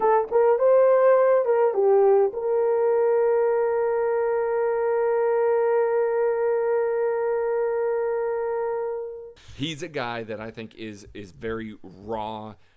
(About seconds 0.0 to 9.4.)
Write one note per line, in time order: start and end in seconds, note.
0.00 0.28 A4
0.31 0.58 A#4
0.58 1.45 C5
1.45 1.74 A#4
1.74 2.31 G4
2.33 9.36 A#4